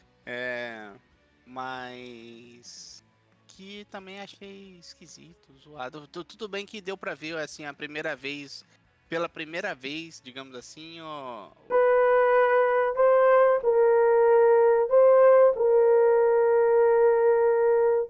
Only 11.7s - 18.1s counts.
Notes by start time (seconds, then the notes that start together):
11.70 B4
12.95 C5
13.63 A#4
14.89 C5
15.56 A#4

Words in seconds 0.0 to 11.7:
É. Mas. Que também achei esquisito, zoado. Tu- Tudo bem que deu pra ver, assim, a primeira vez. Pela primeira vez, digamos assim, ó,